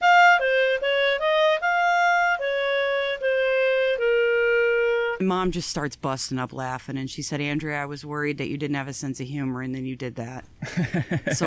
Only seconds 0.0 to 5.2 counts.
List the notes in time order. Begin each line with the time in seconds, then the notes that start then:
0.01 F5
0.39 C5
0.81 C#5
1.19 D#5
1.60 F5
2.39 C#5
3.20 C5
3.98 A#4